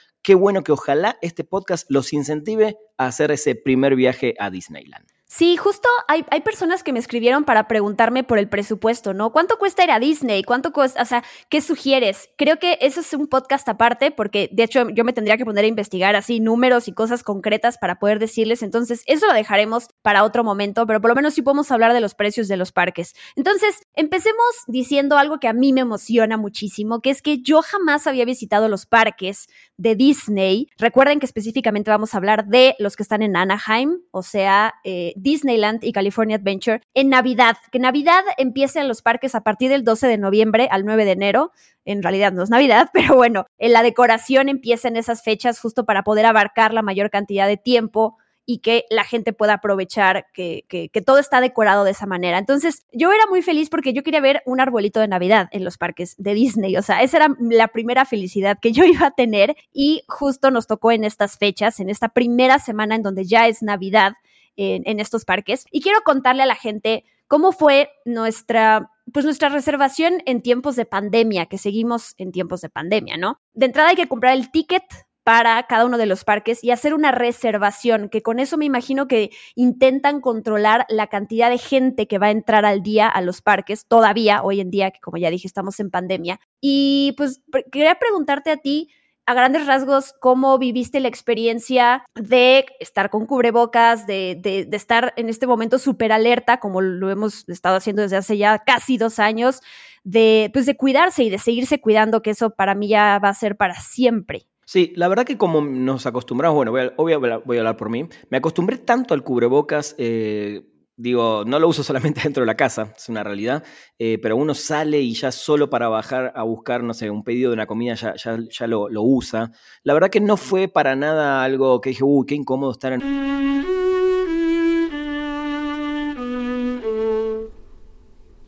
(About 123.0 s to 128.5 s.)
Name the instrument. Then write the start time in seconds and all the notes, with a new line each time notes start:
viola
123.00 C#4
123.63 F#4
124.25 E4
124.90 D4
126.16 B3
126.82 A3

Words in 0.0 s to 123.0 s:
qué bueno que ojalá este podcast los incentive a hacer ese primer viaje a Disneyland. Sí, justo hay, hay, personas que me escribieron para preguntarme por el presupuesto, ¿no? ¿Cuánto cuesta ir a Disney? ¿Cuánto cuesta? O sea, ¿qué sugieres? Creo que eso es un podcast aparte, porque de hecho yo me tendría que poner a investigar así números y cosas concretas para poder decirles. Entonces, eso lo dejaremos para otro momento, pero por lo menos sí podemos hablar de los precios de los parques. Entonces, empecemos diciendo algo que a mí me emociona muchísimo, que es que yo jamás había visitado los parques de Disney. Recuerden que específicamente vamos a hablar de los que están en Anaheim, o sea, eh, Disneyland y California Adventure en Navidad, que Navidad empieza en los parques a partir del 12 de noviembre al 9 de enero. En realidad no es Navidad, pero bueno, la decoración empieza en esas fechas justo para poder abarcar la mayor cantidad de tiempo y que la gente pueda aprovechar que, que, todo está decorado de esa manera. Entonces, yo era muy feliz porque yo quería ver un arbolito de Navidad en los parques de Disney. O sea, esa era la primera felicidad que yo iba a tener y justo nos tocó en estas fechas, en esta primera semana en donde ya es Navidad en, estos parques. Y quiero contarle a la gente cómo fue nuestra pues nuestra reservación en tiempos de pandemia, que seguimos en tiempos de pandemia, ¿no? De entrada hay que comprar el ticket para cada uno de los parques y hacer una reservación, que con eso me imagino que intentan controlar la cantidad de gente que va a entrar al día a los parques, todavía hoy en día, que como ya dije, estamos en pandemia. Y pues quería preguntarte a ti, a grandes rasgos, cómo viviste la experiencia de estar con cubrebocas, de, de, estar en este momento súper alerta, como lo hemos estado haciendo desde hace ya casi dos años, de, pues de cuidarse y de seguirse cuidando, que eso para mí ya va a ser para siempre. Sí, la verdad que como nos acostumbramos, bueno, voy voy a, voy a hablar por mí, me acostumbré tanto al cubrebocas. Eh, digo, no lo uso solamente dentro de la casa, es una realidad, eh, pero uno sale y ya solo para bajar a buscar, no sé, un pedido de una comida ya, ya, lo, lo, usa. La verdad que no fue para nada algo que dije, uy, qué incómodo estar en